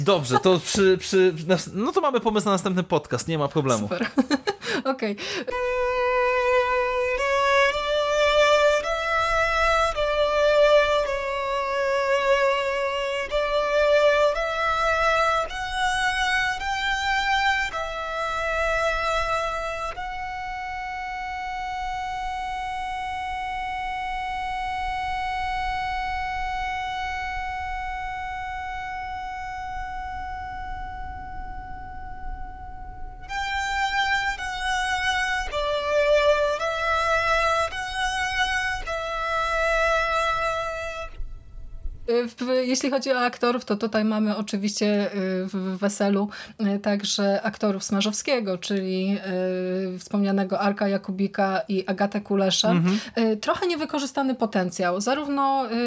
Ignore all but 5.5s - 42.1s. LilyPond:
\new Staff \with { instrumentName = "violin" } { \time 4/4 \tempo 4 = 54 b'4. cis''8 d''4 e''4 | d''4 cis''2 d''4 | e''4 fis''4 g''4 e''4~ | e''4 fis''2.~ |
fis''1~ | fis''1~ | fis''4 g''4 fis''4 d''4 | e''4 fis''4 e''2 | }